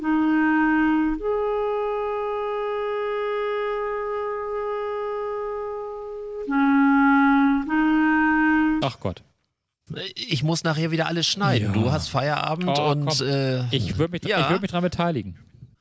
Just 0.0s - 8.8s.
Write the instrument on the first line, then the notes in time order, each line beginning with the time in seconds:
clarinet
0.00 D#4
1.16 G#4
6.47 C#4
7.66 D#4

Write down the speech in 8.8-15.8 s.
Ach Gott. Ich muss nachher wieder alles schneiden. Ja. Du hast Feierabend Oh, und äh, Ich würde mich, Ja. ich würd mich daran beteiligen.